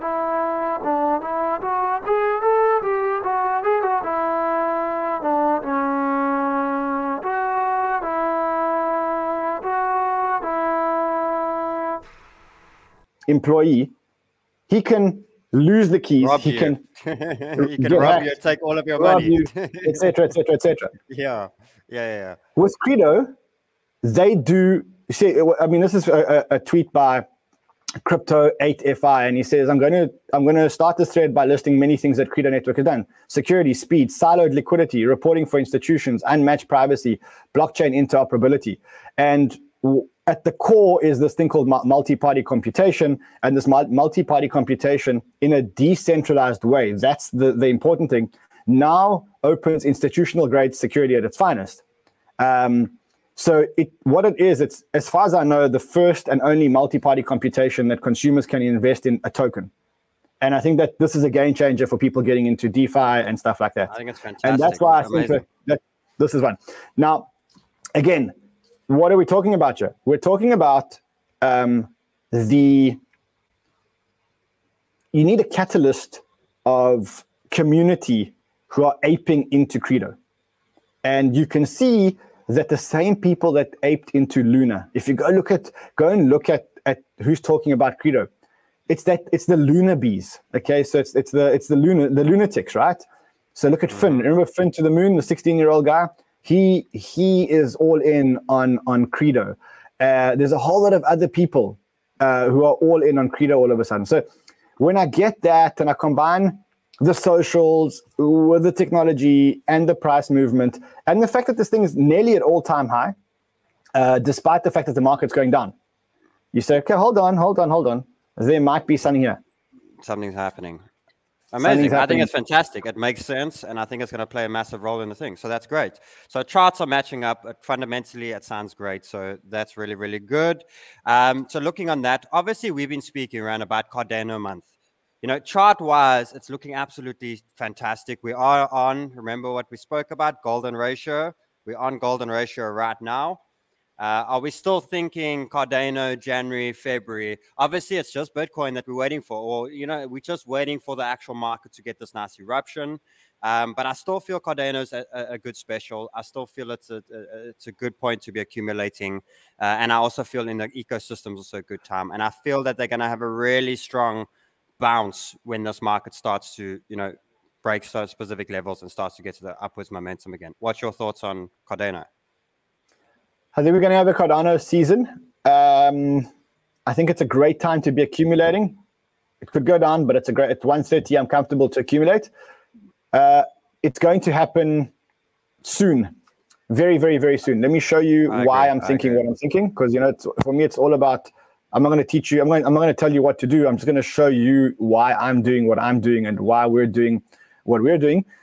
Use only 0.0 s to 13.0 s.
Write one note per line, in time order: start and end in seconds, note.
0.00 0.80 E4
0.83 1.20 D4
1.20 1.60 E4
1.61 2.01 F#4
2.05 2.41 G#4
2.41 2.81 A4
2.82 3.22 G4
3.23 3.63 F#4
3.63 3.82 G#4
3.82 4.02 F#4
4.03 5.21 E4
5.21 5.61 D4
5.62 7.22 C#4
7.23 8.02 F#4
8.02 9.62 E4
9.63 10.42 F#4
10.42 12.02 E4